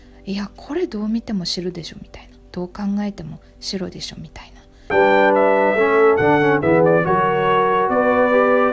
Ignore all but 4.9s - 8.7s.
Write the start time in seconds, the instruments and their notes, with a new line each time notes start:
4.90 tuba G3, trombone D4, horn B4, trumpet G5
5.34 trumpet E5
5.74 tuba A3, trombone C#4, horn A4
6.16 tuba D3, trombone D4, trumpet F#5
6.41 trombone C#4
6.60 tuba E3, trombone B3, horn G#4, trumpet E5
6.85 trumpet D5
7.04 tuba F#3, trombone F#4, horn A#4, trumpet C#5
7.88 tuba B3, horn B4, trumpet D5
8.31 trombone G4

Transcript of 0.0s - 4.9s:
いやこれどう見ても白でしょみたいな。どう考えても白でしょみたいな。